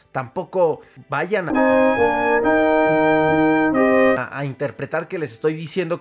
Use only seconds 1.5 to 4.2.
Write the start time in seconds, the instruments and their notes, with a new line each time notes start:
1.50 tuba C4, trombone D#4, horn C5, trumpet G#5
1.96 tuba A#3, trombone D4, horn A#4
2.42 trombone D#4, tuba D#4, trumpet G5
2.86 tuba D#3
3.28 tuba D#4
3.71 tuba C4, trombone G4, horn C5, trumpet D#5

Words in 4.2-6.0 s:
a, interpretar que les estoy diciendo